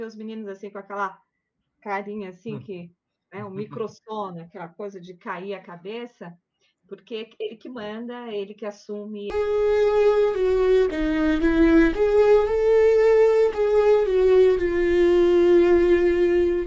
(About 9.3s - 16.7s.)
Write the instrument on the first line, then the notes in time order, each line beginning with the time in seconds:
viola
9.30 G#4
10.34 F#4
10.91 D#4
11.41 E4
11.94 G#4
12.47 A4
13.53 G#4
14.06 F#4
14.58 F4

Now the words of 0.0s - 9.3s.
os meninos assim com aquela carinha assim hum. que é né, um microsono, aquela coisa de cair a cabeça porque ele que manda, ele que assume,